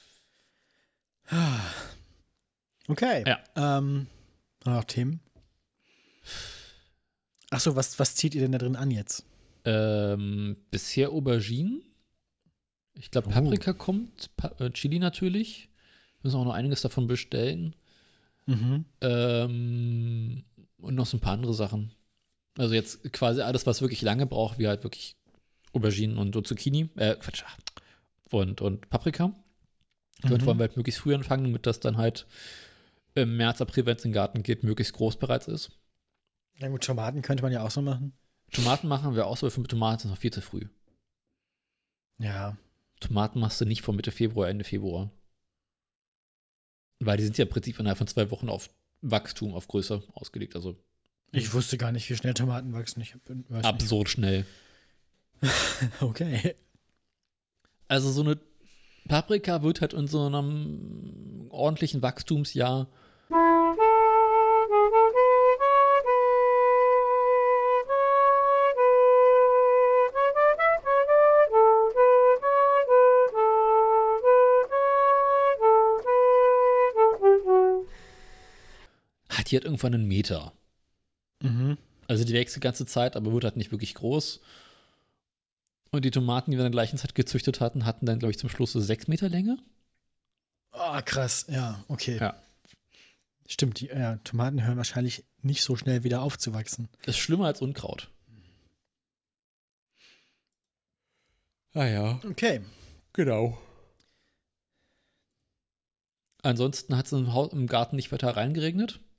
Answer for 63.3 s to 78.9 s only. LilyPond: \new Staff \with { instrumentName = "saxophone" } { \time 4/4 \tempo 4 = 132 e'4 a'2 gis'8 a'8 | b'4 cis''4 b'2~ | b'2 cis''2 | b'2. cis''8 d''8 |
e''8 cis''8 d''4 a'4 b'4 | cis''4 b'4 a'2 | b'4 cis''2 a'4 | b'2 a'8 g'8 fis'4 | }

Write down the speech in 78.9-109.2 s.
hat die halt irgendwann einen Meter. Mhm. Also die wächst die ganze Zeit, aber wird halt nicht wirklich groß. Und die Tomaten, die wir in der gleichen Zeit gezüchtet hatten, hatten dann, glaube ich, zum Schluss so sechs Meter Länge. Ah, krass. Ja, okay. Ja. Stimmt, die ja, Tomaten hören wahrscheinlich nicht so schnell wieder aufzuwachsen. Ist schlimmer als Unkraut. Ah ja, Okay. genau. Ansonsten hat es im, im Garten nicht weiter reingeregnet,